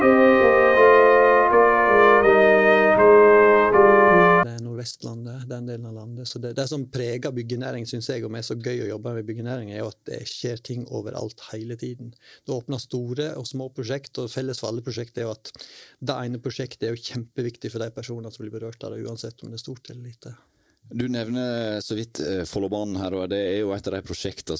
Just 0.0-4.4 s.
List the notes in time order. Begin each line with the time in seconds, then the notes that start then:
0.00 C4 G4 C5 D#5
0.41 A#3
0.76 A3 F4
1.50 A#3 A#4 D5
1.88 G#3
2.21 G3 D#4 D#5
2.95 G#3 G#4 C5
3.72 G3 F4 D5
4.09 F3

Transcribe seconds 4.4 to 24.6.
Nordvestlandet, den delen av landet. Så det, det som preger byggenæring, syns jeg, og er så gøy å jobbe med byggenæring, er jo at det skjer ting overalt hele tiden. Det åpner store og små prosjekt, og felles for alle prosjekt er jo at det ene prosjektet er jo kjempeviktig for de personene som blir berørt av det, uansett om det stort eller lite. Du nevner så vidt eh, Follobanen her, og det er jo et av de prosjektene